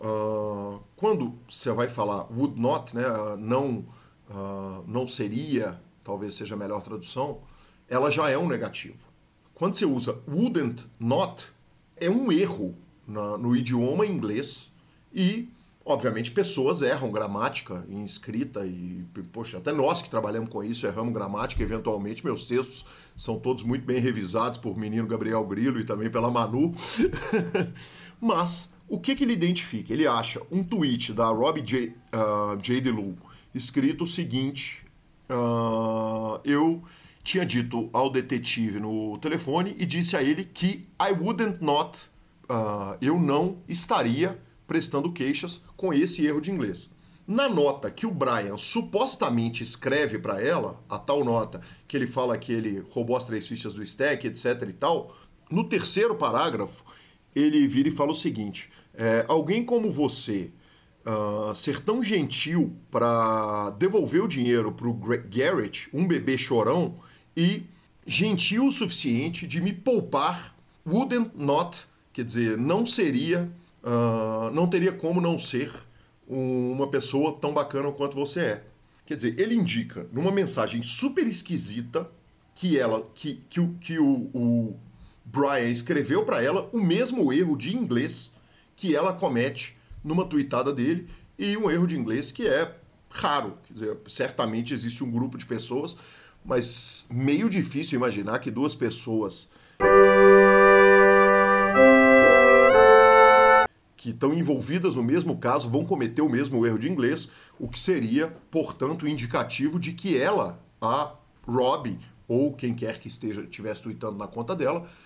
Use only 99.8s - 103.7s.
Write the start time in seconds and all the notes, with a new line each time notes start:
99.80 G3 G4 B4 D5
101.74 C4 C5 E5
102.24 B3
102.70 A3 A4 F#5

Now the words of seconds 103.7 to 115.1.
que estão envolvidas no mesmo caso vão cometer o mesmo erro de inglês, o que seria, portanto, indicativo de que ela, a Rob, ou quem quer que esteja estivesse tweetando na conta dela,